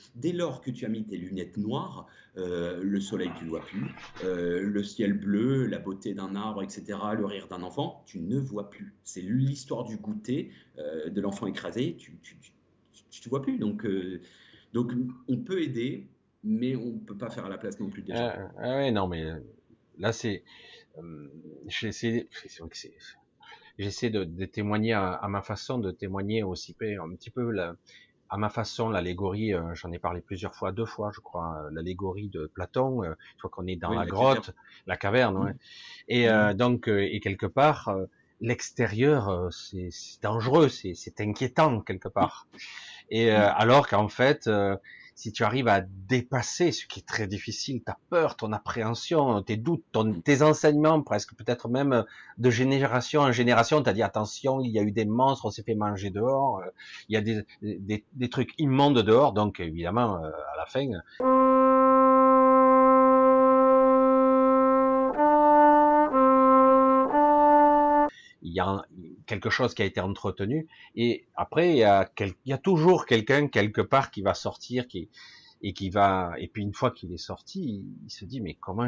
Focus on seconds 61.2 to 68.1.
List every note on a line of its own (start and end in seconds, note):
61.20 65.13 C4
65.14 66.10 D4
66.10 67.08 C4
67.11 68.09 D4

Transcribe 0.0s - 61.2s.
Dès lors que tu as mis tes lunettes noires, le soleil tu ne vois plus, le ciel bleu, la beauté d'un arbre, etc., le rire d'un enfant, tu ne vois plus. C'est l'histoire du goûter de l'enfant écrasé. tu, tu tu ne vois plus. Donc, euh, donc, on peut aider, mais on ne peut pas faire à la place non plus déjà. Ah, ah ouais, non, mais euh, là, c'est. Euh, j'essaie j'essaie de, de, témoigner à, ma façon, de témoigner aussi un petit peu la, à ma façon l'allégorie, euh, j'en ai parlé plusieurs fois, deux fois je crois, l'allégorie de Platon, une fois qu'on est dans la, grotte, la caverne, ouais. et mm. donc et quelque part l'extérieur c'est dangereux, c'est inquiétant quelque part, et alors qu'en fait si tu arrives à dépasser ce qui est très difficile, ta peur, ton appréhension, tes doutes, tes enseignements, presque peut-être même de génération en génération, t'as dit attention, il y a eu des monstres, on s'est fait manger dehors, euh, il y a des, des, des, trucs immondes dehors, donc évidemment, euh, à la fin,